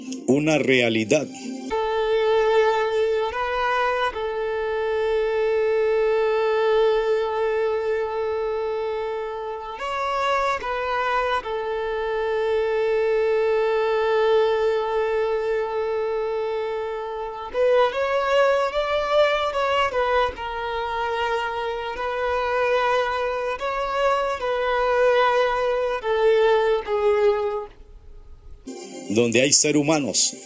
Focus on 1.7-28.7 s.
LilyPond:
\new Staff \with { instrumentName = "violin" } { \time 4/4 \tempo 4 = 74 a'2 b'4 a'4~ | a'1~ | a'2 cis''4 b'4 | a'1~ |
a'2.~ a'8 b'8 | cis''4 d''4 cis''8 b'8 ais'4~ | ais'4 b'2 cis''4 | b'2 a'4 gis'4 | }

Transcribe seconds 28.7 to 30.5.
donde hay seres humanos,